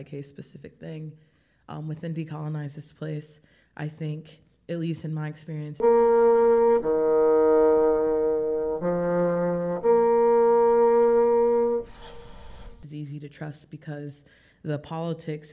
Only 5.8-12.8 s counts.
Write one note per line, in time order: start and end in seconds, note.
5.80 6.80 A#3
6.81 8.80 D#3
8.80 9.80 F3
9.81 11.81 A#3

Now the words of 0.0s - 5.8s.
case specific thing. Um, within Decolonize This Place, I think, at least in my experience,